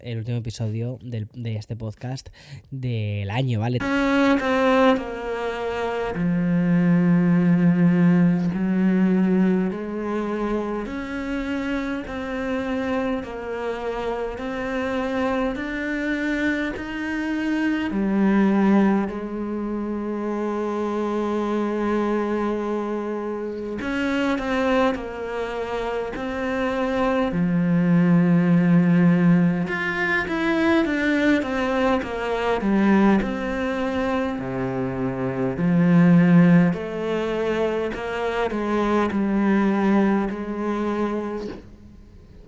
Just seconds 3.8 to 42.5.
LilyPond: \new Staff \with { instrumentName = "cello" } { \time 4/4 \tempo 4 = 51 cis'8 c'8 ais4 f2 | fis4 gis4 cis'4 c'4 | ais4 c'4 d'4 dis'4 | g4 gis2.~ |
gis4 cis'8 c'8 ais4 c'4 | f2 f'8 e'8 d'8 c'8 | ais8 g8 c'4 c4 f4 | a4 ais8 gis8 g4 gis4 | }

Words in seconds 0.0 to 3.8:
el último episodio de este podcast del año, ¿vale?